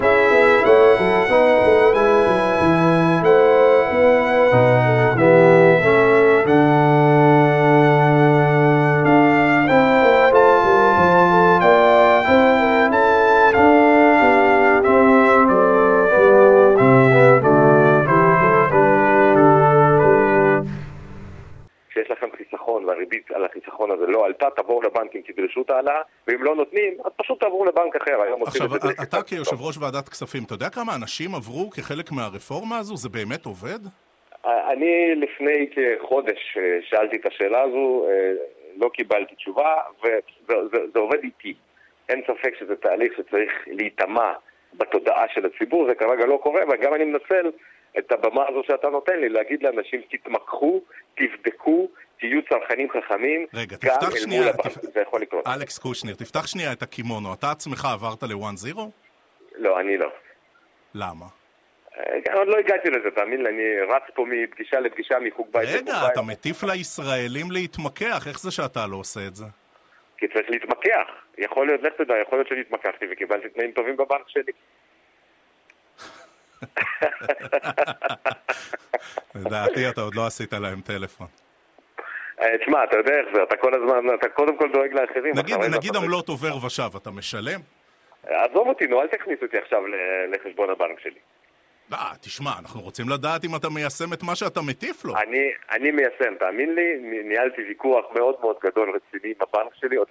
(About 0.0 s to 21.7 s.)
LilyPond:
<<
  \new Staff \with { instrumentName = "trumpet" } { \time 4/4 \tempo 4 = 93 e''4 fis''2 gis''4~ | gis''4 fis''2. | e''2 fis''2~ | fis''2 f''4 g''4 |
a''2 g''2 | a''4 f''2 e''4 | d''2 e''4 d''4 | c''4 b'4 a'4 b'4 | }
  \new Staff \with { instrumentName = "horn" } { \time 4/4 gis'4 cis''8 a'8 b'2~ | b'4 c''4 b'4. a'8 | g'4 a'2.~ | a'2. c''4~ |
c''8 ais'8 c''8 a'8 d''4 c''8 ais'8 | a'2 g'2 | a'4 g'2 fis'4 | g'8 a'8 b'8 g'4 a'4 g'8 | }
  \new Staff \with { instrumentName = "trombone" } { \time 4/4 e'2 dis'4 e'4~ | e'2. dis'4 | b4 cis'4 d'2~ | d'2. e'4 |
f'2. e'4~ | e'4 d'2 c'4~ | c'4 b4 c'8 b8 a4 | e'4 d'2. | }
  \new Staff \with { instrumentName = "tuba" } { \time 4/4 cis'8 b8 a8 fis8 b8 a8 gis8 fis8 | e4 a4 b4 b,4 | e4 a4 d2~ | d2 d'4 c'8 ais8 |
a8 g8 f4 ais4 c'4 | cis'4 d'4 b4 c'4 | fis4 g4 c4 d4 | e8 fis8 g4 d4 g4 | }
>>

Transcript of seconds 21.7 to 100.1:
כשיש לכם חיסכון והריבית על החיסכון הזה לא עלתה, תבואו לבנקים, תדרשו את ההעלאה, ואם לא נותנים, אז פשוט תעברו לבנק אחר, היום עכשיו, את זה. אתה כיושב ראש ועדת כספים, אתה יודע כמה אנשים עברו כחלק מהרפורמה הזו? זה באמת עובד? אני לפני כחודש אה, שאלתי את השאלה הזו, אה, לא קיבלתי תשובה, וזה זה, זה עובד איתי. אין ספק שזה תהליך שצריך להיטמע בתודעה של הציבור, זה כרגע לא קורה, וגם אני מנצל את הבמה הזו שאתה נותן לי, להגיד לאנשים, תתמקחו, תבדקו, תהיו צרכנים חכמים, רגע, גם תפתח אל שנייה, מול הבנק, תפ- זה יכול לקרות. אלכס קושניר, תפתח שנייה את הקימונו. אתה עצמך עברת ל-one zero? לא, אני לא. למה? אה, עוד לא הגעתי לזה, תאמין לי, אני רץ פה מפגישה לפגישה, מחוג בית לחוג רגע, בית. אתה מטיף לישראלים להתמקח, איך זה שאתה לא עושה את זה? כי צריך להתמקח. יכול להיות, לך תדע, יכול להיות שהתמקחתי וקיבלתי תנאים טובים בבנק שלי. לדעתי אתה עוד לא עשית להם טלפון. אה, תשמע, אתה יודע איך זה, אתה כל הזמן, אתה קודם כל דואג לאחרים. נגיד, נגיד עמלות עובר ושב, אתה משלם? עזוב אותי, נו, אל תכניס אותי עכשיו לחשבון הבנק שלי. לא, תשמע, אנחנו רוצים לדעת אם אתה מיישם את מה שאתה מטיף לו. אני, אני מיישם, תאמין לי, ניהלתי ויכוח מאוד מאוד גדול רציני עם הבנק שלי עוד